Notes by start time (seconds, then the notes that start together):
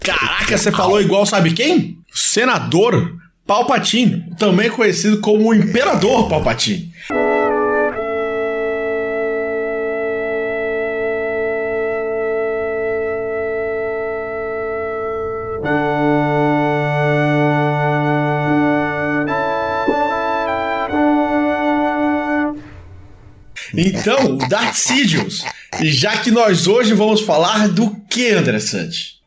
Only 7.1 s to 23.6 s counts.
7.10 B3 D4 G#4 E5
7.50 D5
7.92 A3 C#4 A4 E5
15.62 D3 D4 F#5
18.47 D4
19.27 C#4 E4 A5
19.90 D4
20.09 E4
20.47 G5
20.88 D4 F#5